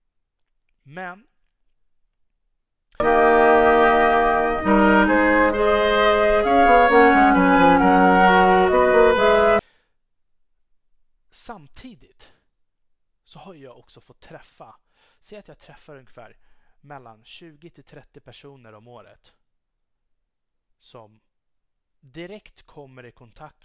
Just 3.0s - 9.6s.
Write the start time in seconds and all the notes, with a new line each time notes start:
3.00 D#3 A#3 G4 D#5
4.61 G3 D#4 A#4
5.07 G#3 G#4 C5
5.52 G#4 C5 D#5
6.43 C#4 C#5 F5
6.66 B3
6.88 A#3 C#4 F#5
7.14 G#3
7.34 F#3 B4 G#5
7.57 F3
7.77 F#3 A#4 F#5
8.23 F#4
8.67 B3 B4 D#5
8.92 A#3
9.15 G#3 G#4 E5